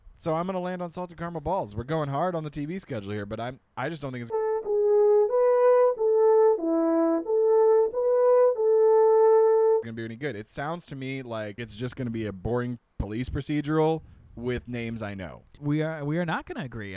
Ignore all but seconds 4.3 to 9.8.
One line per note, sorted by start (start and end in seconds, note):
4.30 4.63 A4
4.65 5.29 G#4
5.29 5.94 B4
5.97 6.57 A4
6.57 7.23 E4
7.25 7.90 A4
7.93 8.55 B4
8.55 9.83 A4